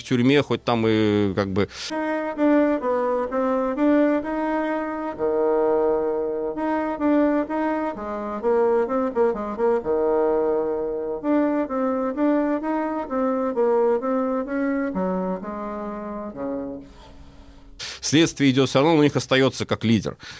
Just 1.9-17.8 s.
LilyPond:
\new Staff \with { instrumentName = "bassoon" } { \time 4/4 \tempo 4 = 129 dis'4 d'4 b4 c'4 | d'4 dis'2 dis4~ | dis2 dis'4 d'4 | dis'4 gis4 ais4 c'8 ais8 |
gis8 ais8 dis2. | d'4 c'4 d'4 dis'4 | c'4 ais4 c'4 cis'4 | fis4 gis2 cis4 | }